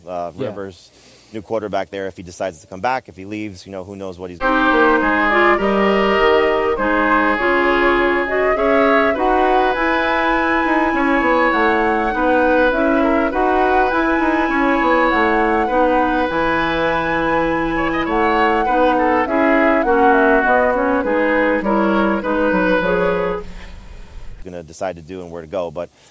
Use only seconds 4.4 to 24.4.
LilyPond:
<<
  \new Staff \with { instrumentName = "flute" } { \time 4/4 \tempo 4 = 101 c''4. d''8 dis''2 | c''4 cis''4. dis''8 e''4 | fis''4 gis''2. | fis''2 e''4 fis''4 |
gis''2 fis''2 | gis''2. fis''4~ | fis''4 e''4 fis''8 e''8 dis''8 cis''8 | b'4 cis''4 b'4 cis''4 | }
  \new Staff \with { instrumentName = "oboe" } { \time 4/4 g'4 gis'4 ais'2 | gis'2. cis''4 | b'2. cis''4~ | cis''4 b'4. ais'8 b'4~ |
b'4 cis''2 b'4~ | b'2~ b'8 cis''16 dis''16 cis''4 | b'8 a'8 gis'4 fis'2 | gis'4 ais'4 b'2 | }
  \new Staff \with { instrumentName = "clarinet" } { \time 4/4 dis'4. f'8 g'2 | dis'4 f'4. fis'8 gis'4 | fis'4 e'2.~ | e'4 dis'4 e'4 fis'4 |
e'2. dis'4 | e'1 | dis'4 e'4 cis'4 b8 cis'8 | dis'4 e'4 dis'4 gis'4 | }
  \new Staff \with { instrumentName = "bassoon" } { \time 4/4 c'8 ais8 gis4 g4 dis4 | gis4 cis2 cis'4 | dis'4 e'4. dis'8 cis'8 b8 | a4 b4 cis'4 dis'4 |
e'8 dis'8 cis'8 b8 a4 b4 | e2. a4 | b4 cis'4 ais4 b4 | gis4 g4 gis8 fis8 f4 | }
>>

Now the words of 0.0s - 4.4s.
Uh, Yeah. Rivers, new quarterback there. If he decides to come back, if he leaves, you know, who knows what he's